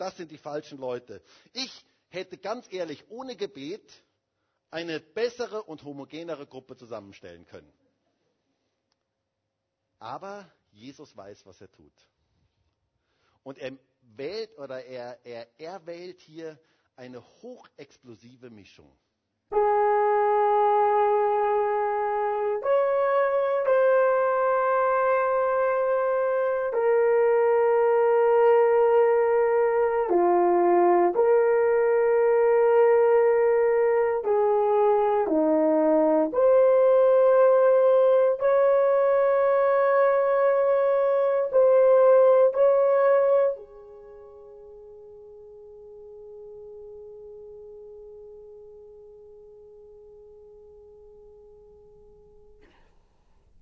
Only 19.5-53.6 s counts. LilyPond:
\new Staff \with { instrumentName = "horn" } { \time 4/4 \tempo 4 = 58 gis'2. cis''4 | c''2. ais'4~ | ais'2~ ais'16 f'4 ais'8.~ | ais'2~ ais'16 gis'4 dis'8.~ |
dis'16 c''2 cis''4.~ cis''16~ | cis''4~ cis''16 c''4 cis''4 gis'8.~ | gis'1~ | gis'1 | }